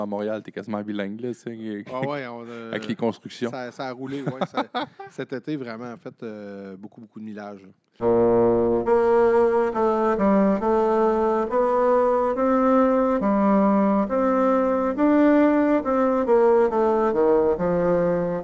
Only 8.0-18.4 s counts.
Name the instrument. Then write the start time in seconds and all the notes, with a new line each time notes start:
bassoon
8.00 A#2
8.85 A#3
9.73 A3
10.17 G3
10.60 A3
11.49 B3
12.35 C4
13.20 G3
14.08 C4
14.96 D4
15.83 C4
16.26 A#3
16.69 A3
17.12 D#3
17.57 F3